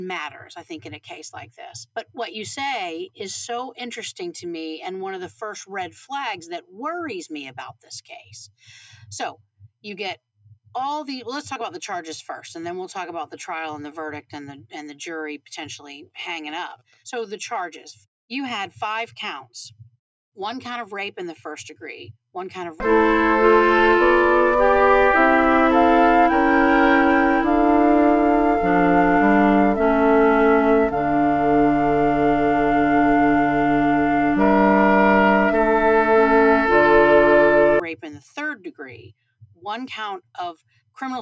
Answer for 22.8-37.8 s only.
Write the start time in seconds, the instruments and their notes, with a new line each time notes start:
22.80 bassoon A3, clarinet E4, oboe A4, flute C5
23.39 clarinet F4
23.97 bassoon B3, flute D5
24.57 clarinet G4, oboe G4
25.12 bassoon C4, clarinet E4, flute E5
25.70 oboe A4, flute F5
26.28 bassoon C#4, oboe A#4, flute G5
27.42 bassoon D4, oboe A4, flute F5
28.61 bassoon F3, clarinet D4
29.19 bassoon G3
29.74 bassoon A3, clarinet C#4, flute E5
30.89 bassoon D3, clarinet D4, flute F5
34.35 bassoon G3, oboe A#4, flute E5
35.51 bassoon A3, oboe A4
36.14 clarinet C#4
36.67 bassoon D3, clarinet F4, flute D5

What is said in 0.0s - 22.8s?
matters, I think, in a case like this. But what you say is so interesting to me and one of the first red flags that worries me about this case. So you get all the let's talk about the charges first and then we'll talk about the trial and the verdict and the and the jury potentially hanging up. So the charges you had five counts one count of rape in the first degree one count of